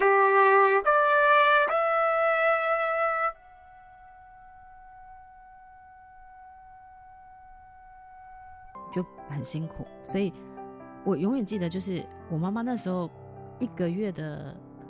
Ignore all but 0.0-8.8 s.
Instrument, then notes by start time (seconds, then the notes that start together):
trumpet
0.00 G4
0.84 D5
1.69 E5
3.33 F#5